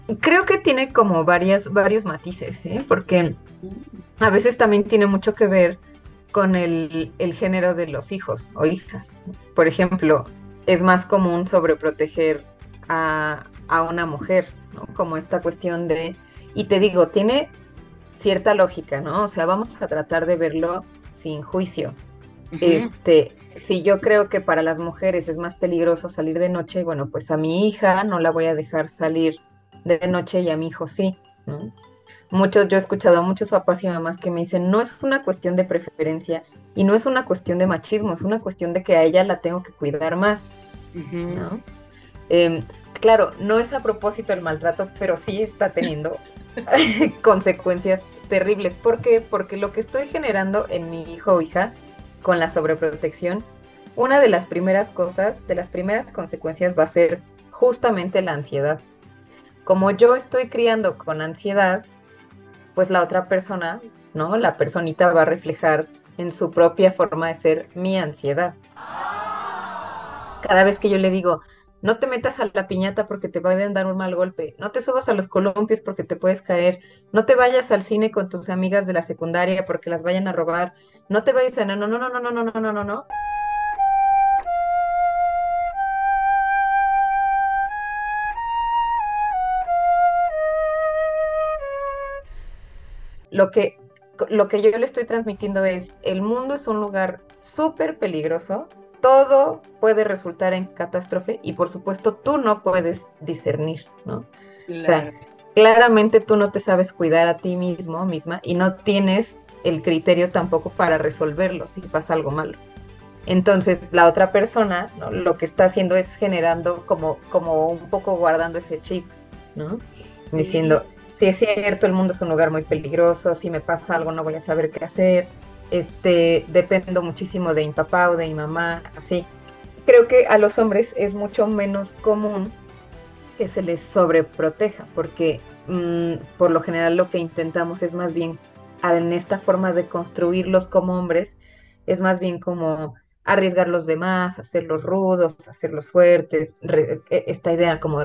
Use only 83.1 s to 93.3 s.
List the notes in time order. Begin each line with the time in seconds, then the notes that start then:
83.10 G#5
83.76 G5
84.44 F5
85.72 G5
87.67 G#5
88.34 A#5
88.99 G#5
89.31 F#5
89.65 F5
90.29 D#5
91.58 C#5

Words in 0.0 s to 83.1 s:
Creo que tiene como varias, varios matices, ¿eh? Porque a veces también tiene mucho que ver con el, el género de los hijos o hijas. Por ejemplo, es más común sobreproteger a, a una mujer, ¿no? Como esta cuestión de, y te digo, tiene cierta lógica, ¿no? O sea, vamos a tratar de verlo sin juicio. Este, si yo creo que para las mujeres es más peligroso salir de noche, bueno, pues a mi hija no la voy a dejar salir de noche y a mi hijo sí, ¿no? Muchos, yo he escuchado a muchos papás y mamás que me dicen, no es una cuestión de preferencia y no es una cuestión de machismo, es una cuestión de que a ella la tengo que cuidar más. Em, claro, no es a propósito el maltrato, pero sí está teniendo consecuencias terribles. ¿Por qué? Porque lo que estoy generando en mi hijo o hija con la sobreprotección, una de las primeras cosas, de las primeras consecuencias va a ser justamente la ansiedad. Como yo estoy criando con ansiedad, pues la otra persona, ¿no? La personita va a reflejar en su propia forma de ser mi ansiedad. Cada vez que yo le digo, no te metas a la piñata porque te pueden dar un mal golpe, no te subas a los columpios porque te puedes caer, no te vayas al cine con tus amigas de la secundaria porque las vayan a robar, no te vayas a no, no, no, no, no, no, no, no, no, no, no.